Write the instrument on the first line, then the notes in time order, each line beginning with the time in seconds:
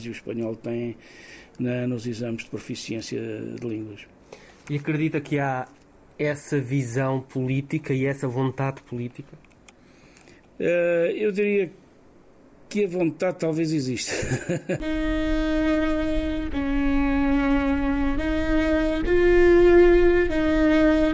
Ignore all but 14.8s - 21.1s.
viola
14.80 D#4
16.52 C#4
18.18 D#4
19.06 F4
20.29 D#4